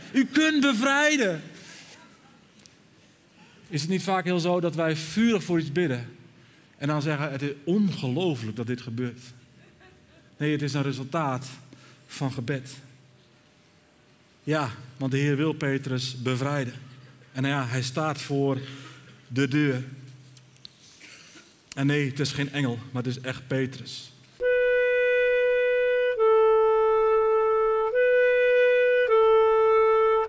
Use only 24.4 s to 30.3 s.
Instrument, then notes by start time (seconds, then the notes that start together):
clarinet
24.40 B4
26.16 A4
27.92 B4
29.08 A4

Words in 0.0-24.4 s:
U kunt bevrijden. Is het niet vaak heel zo dat wij vurig voor iets bidden? En dan zeggen, het is ongelooflijk dat dit gebeurt. Nee, het is een resultaat van gebed. Ja, want de Heer wil Petrus bevrijden. En ja, hij staat voor de deur. En nee, het is geen engel, maar het is echt Petrus.